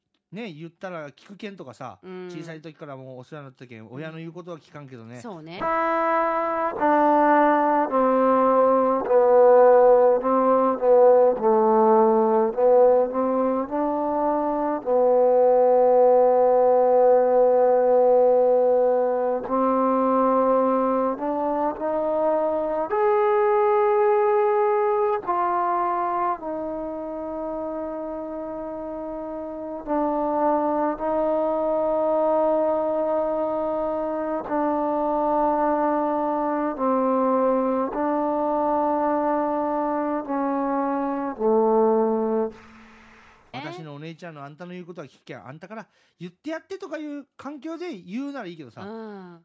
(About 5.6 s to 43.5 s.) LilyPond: \new Staff \with { instrumentName = "trombone" } { \time 4/4 \tempo 4 = 52 e'4 d'4 c'4 b4 | c'8 b8 a4 b8 c'8 d'4 | b1 | c'4. d'8 dis'4 gis'4~ |
gis'4 f'4 dis'2~ | dis'4 d'4 dis'2~ | dis'4 d'2 c'4 | d'2 cis'4 a4 | }